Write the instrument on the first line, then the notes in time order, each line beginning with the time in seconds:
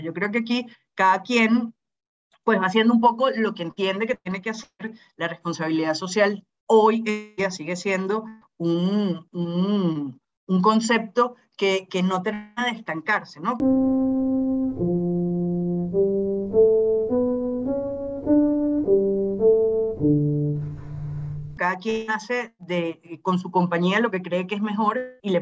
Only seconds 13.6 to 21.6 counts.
tuba
13.60 C4
14.79 F3
15.92 G3
16.52 A3
17.09 B3
17.65 C#4
18.26 D4
18.86 G3
19.38 A3
20.00 D3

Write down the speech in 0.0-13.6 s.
Yo creo que aquí cada quien pues va haciendo un poco lo que entiende que tiene que hacer la responsabilidad social. Hoy sigue siendo un, un, un concepto que, que, no termina de estancarse, ¿no?